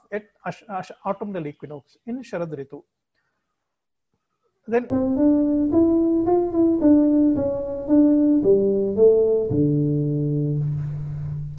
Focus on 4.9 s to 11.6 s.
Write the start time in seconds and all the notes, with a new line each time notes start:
4.90 C4
5.16 D4
5.72 E4
6.26 F4
6.52 E4
6.81 D4
7.35 C#4
7.88 D4
8.43 G3
8.95 A3
9.50 D3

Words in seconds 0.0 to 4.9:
at Ash, Ash, autumnal equinox in Sharad Ritu. Then